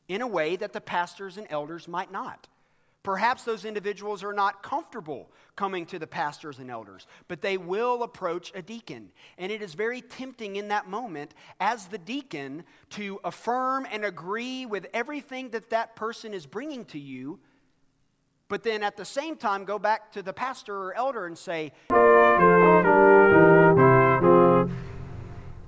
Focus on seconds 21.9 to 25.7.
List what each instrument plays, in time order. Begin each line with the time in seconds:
21.90 tuba A#3, trombone F4, horn A#4, trumpet D5
22.37 tuba F3, horn A4, trumpet C5
22.64 trombone D#4
22.83 tuba G3, trombone D4, horn G4, trumpet A#4
23.30 tuba E3, trombone D#4
23.75 tuba C3, trombone E4, trumpet C5
24.20 tuba F3, trombone C4, horn F4, trumpet G#4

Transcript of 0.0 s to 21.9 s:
in a way that the pastors and elders might not. Perhaps those individuals are not comfortable coming to the pastors and elders, but they will approach a deacon. And it is very tempting in that moment as the deacon to affirm and agree with everything that that person is bringing to you but then at the same time go back to the pastor or elder and say,